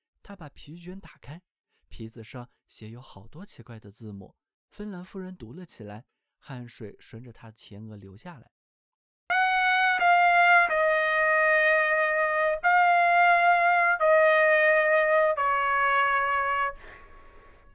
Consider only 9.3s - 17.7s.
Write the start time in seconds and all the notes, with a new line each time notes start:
9.30 F#5
9.99 F5
10.69 D#5
12.63 F5
13.99 D#5
15.36 C#5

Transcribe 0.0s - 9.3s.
他把皮卷打开，皮子上写有好多奇怪的字母。芬兰夫人读了起来。汗水顺着他的前额流下来。